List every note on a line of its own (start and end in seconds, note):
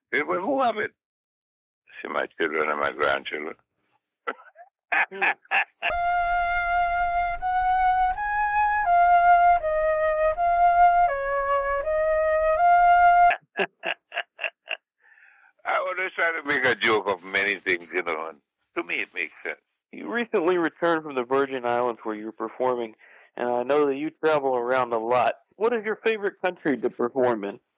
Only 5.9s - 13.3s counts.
5.90 7.38 F5
7.39 8.13 F#5
8.15 8.85 G#5
8.85 9.59 F5
9.60 10.34 D#5
10.35 11.08 F5
11.08 11.82 C#5
11.82 12.56 D#5
12.56 13.30 F5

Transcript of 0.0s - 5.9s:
He said, well, who have it? I said, my children and my grandchildren.